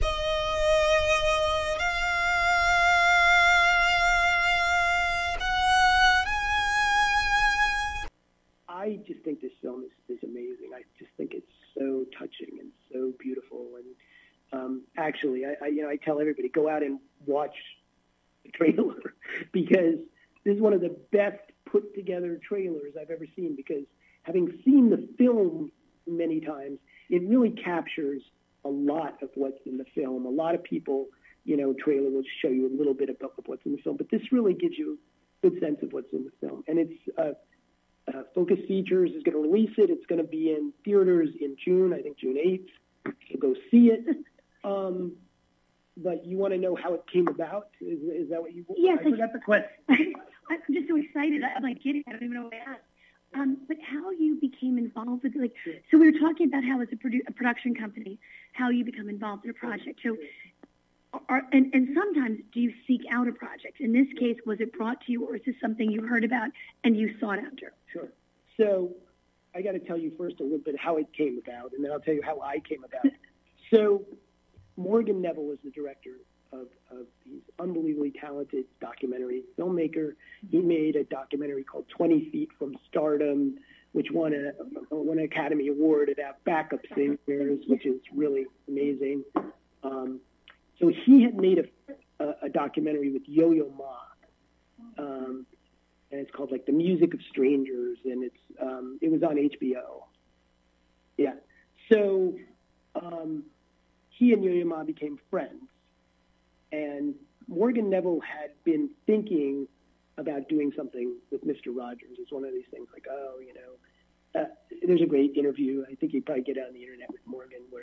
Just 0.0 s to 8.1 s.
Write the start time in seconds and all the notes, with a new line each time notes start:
0.02 D#5
1.78 F5
5.40 F#5
6.25 G#5